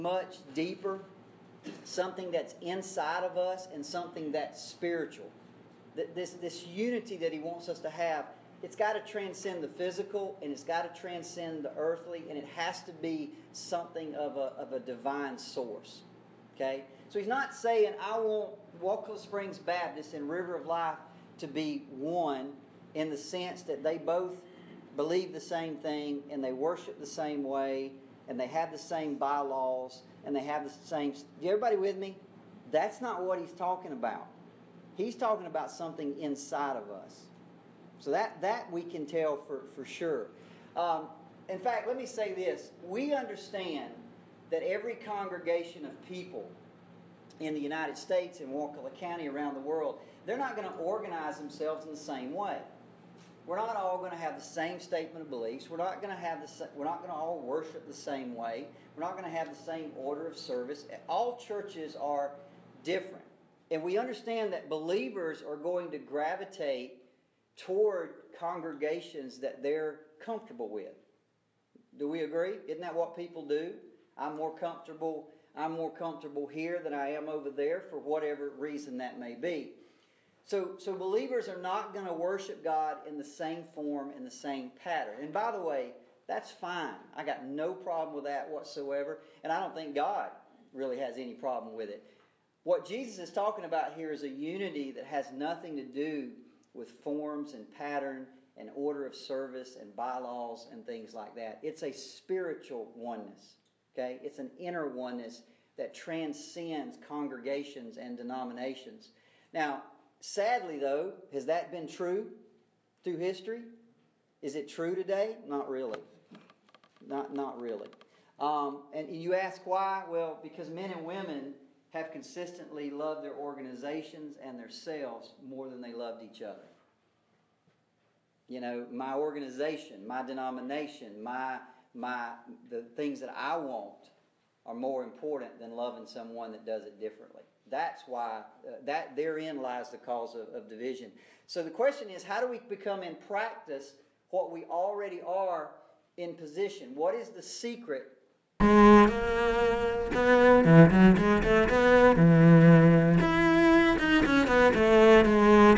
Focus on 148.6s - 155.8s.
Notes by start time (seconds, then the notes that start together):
148.60 G#3
149.08 A#3
150.14 B3
150.64 E3
150.90 F#3
151.17 G#3
151.43 A3
151.69 B3
152.16 E3
153.20 E4
153.98 D#4
154.25 C#4
154.47 B3
154.74 A3
155.25 G#3